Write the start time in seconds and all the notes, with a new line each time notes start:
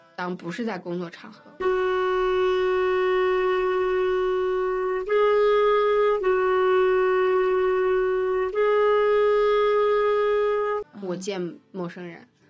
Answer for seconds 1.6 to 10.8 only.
1.60 F#4
5.06 G#4
6.20 F#4
8.52 G#4